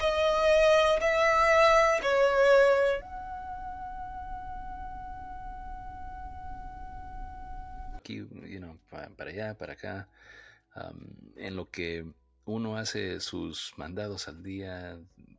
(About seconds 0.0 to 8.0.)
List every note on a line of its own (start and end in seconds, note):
0.00 1.00 D#5
1.00 2.00 E5
2.02 3.01 C#5
3.01 7.99 F#5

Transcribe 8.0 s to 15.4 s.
aquí, you know, para, para allá, para acá. Um, en lo que uno hace sus mandados al día,